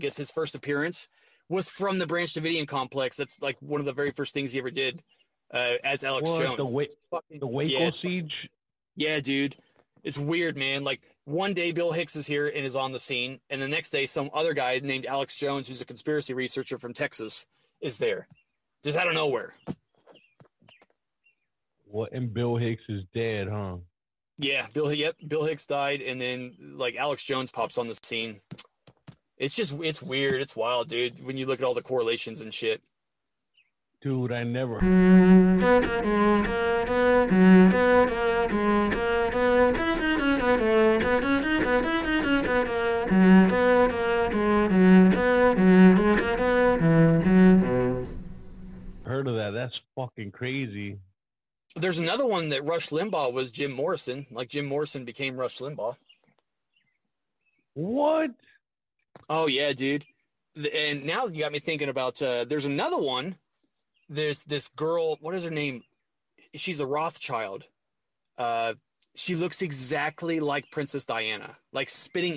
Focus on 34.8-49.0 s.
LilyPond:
\new Staff \with { instrumentName = "cello" } { \time 4/4 \tempo 4 = 145 fis2 b8 ais8 gis4 | ais4 b4 fis4 b4 | ais4 gis4 ais4 b4 | e'8 dis'8 cis'8 b8 a4 b8 cis'8 |
dis'8 b8 e'8 dis'8 cis'8 b8 ais4 | fis4 b4 ais4 gis4 | fis4 b4 fis4 gis8 ais8 | b4 e4 fis4 b,4 | }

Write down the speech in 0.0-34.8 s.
guess his first appearance was from the Branch Davidian complex. That's like one of the very first things he ever did uh, as Alex What, Jones. the Wa- fucking- The Waco yeah, siege. yeah, dude. It's weird, man. Like one day Bill Hicks is here and is on the scene, and the next day some other guy named Alex Jones, who's a conspiracy researcher from Texas, is there. Just out of nowhere. What? And Bill Hicks is dead, huh? Yeah, Bill. Yep, Bill Hicks died, and then like Alex Jones pops on the scene. It's just it's weird. It's wild, dude. When you look at all the correlations and shit. Dude, I never